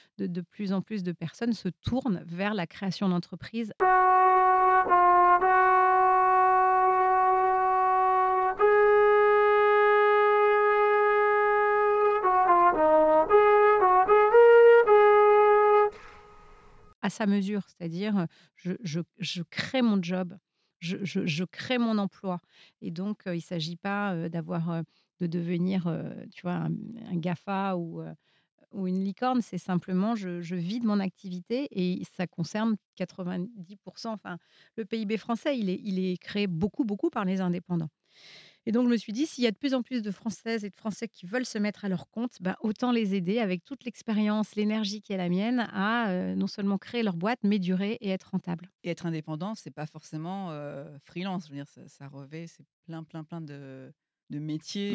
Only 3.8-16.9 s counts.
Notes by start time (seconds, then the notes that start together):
3.80 F#4
4.88 F4
5.40 F#4
8.58 G#4
12.23 F#4
12.47 F4
12.74 D#4
13.29 G#4
13.80 F#4
14.07 G#4
14.31 A#4
14.86 G#4